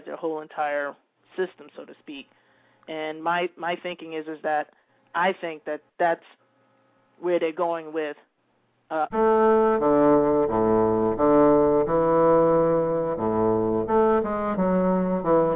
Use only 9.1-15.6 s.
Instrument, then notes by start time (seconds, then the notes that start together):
bassoon
9.12 A3
9.79 D3
10.48 A2
11.17 D3
11.86 E3
13.16 A2
13.87 A3
14.23 G#3
14.56 F#3
15.23 E3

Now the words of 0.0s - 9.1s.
their whole entire system, so to speak. And my my thinking is is that I think that that's where they're going with uh,